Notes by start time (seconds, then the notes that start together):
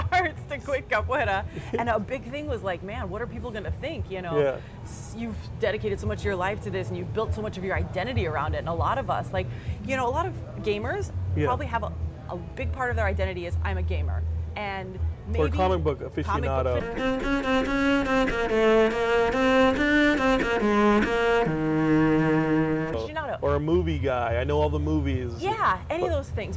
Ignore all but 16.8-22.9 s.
16.80 A#3
16.98 C4
17.23 C#4
17.44 C4
17.65 C#4
18.06 C4
18.30 A#3
18.49 A3
18.91 A#3
19.32 C4
19.76 D4
20.18 C4
20.42 A#3
20.60 G#3
21.03 A#3
21.46 D#3